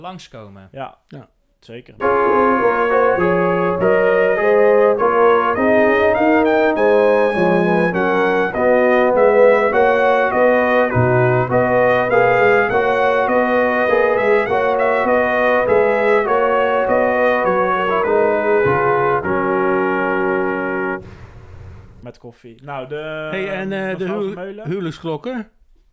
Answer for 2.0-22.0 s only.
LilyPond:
<<
  \new Staff \with { instrumentName = "trumpet" } { \time 4/4 \tempo 4 = 101 cis''2. dis''4~ | dis''4 cis''4 dis''4 f''8 g''8 | gis''2 fis''4 dis''4 | e''4 fis''4 dis''4 b'4 |
dis''4 f''4 fis''4 dis''4~ | dis''8 e''8 fis''8 e''8 dis''4 e''4 | cis''4 dis''4 cis''4 b'4~ | b'4 ais'2. | }
  \new Staff \with { instrumentName = "horn" } { \time 4/4 gis'4 ais'8 c''8 cis''2 | c''4 ais'4 gis'4 ais'4 | c''4 cis''8 b'8 ais'4 fis'4 | b'4 cis''4 b'4 fis'4 |
b'2 cis''4 b'4~ | b'4 cis''4 b'2 | cis''4. b'4 ais'4 gis'8~ | gis'4 fis'2. | }
  \new Staff \with { instrumentName = "trombone" } { \time 4/4 f'4. fis'8 gis'4 ais'4 | gis'4 f'4 dis'2~ | dis'4 gis4 cis'4 b4~ | b4 fis'2 dis'4 |
fis'4 gis'4 fis'2 | gis'4 fis'2 gis'4 | fis'2~ fis'8. e'16 dis'4 | f'4 cis'2. | }
  \new Staff \with { instrumentName = "tuba" } { \time 4/4 cis'8 c'8 ais4 f4 fis4 | gis4 ais4 c'8 cis'8 dis'4 | gis4 f4 fis4 b4 | gis4 ais4 b4 b,4 |
b4 ais8 gis8 ais4 b4 | ais8 gis8 ais4 b4 gis4 | ais4 b4 fis4 gis4 | cis4 fis2. | }
>>